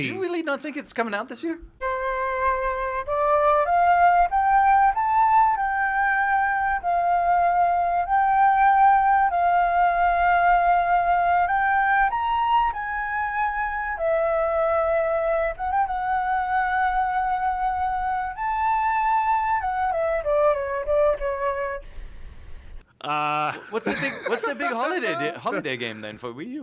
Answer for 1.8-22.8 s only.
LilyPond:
\new Staff \with { instrumentName = "flute" } { \time 4/4 \tempo 4 = 96 c''2 d''4 f''4 | g''4 a''4 g''2 | f''2 g''2 | f''2.~ f''8 g''8~ |
g''8 ais''4 gis''2 e''8~ | e''2 fis''16 g''16 fis''4.~ | fis''2~ fis''8 a''4.~ | a''8 fis''8 e''8 d''8 cis''8 d''8 cis''4 | }